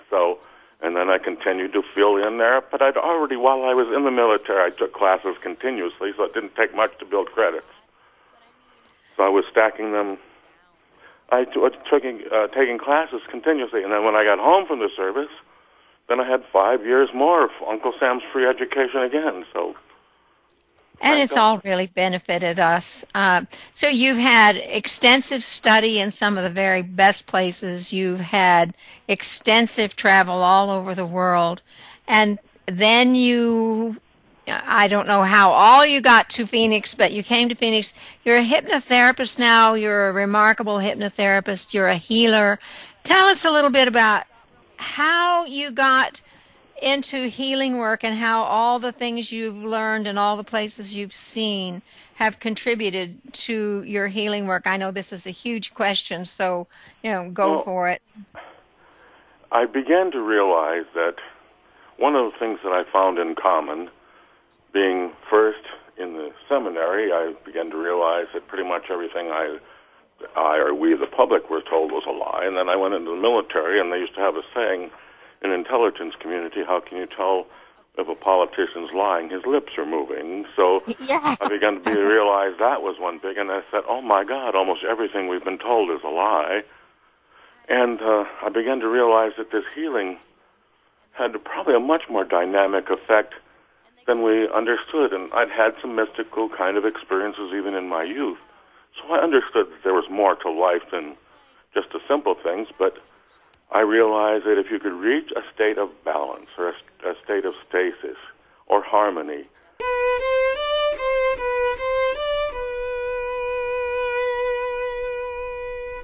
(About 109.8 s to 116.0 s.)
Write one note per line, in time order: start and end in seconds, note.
109.80 110.19 B4
110.19 110.55 C5
110.55 110.94 D5
110.98 111.37 C5
111.37 111.76 B4
111.78 112.15 C5
112.15 112.52 D5
112.52 116.02 B4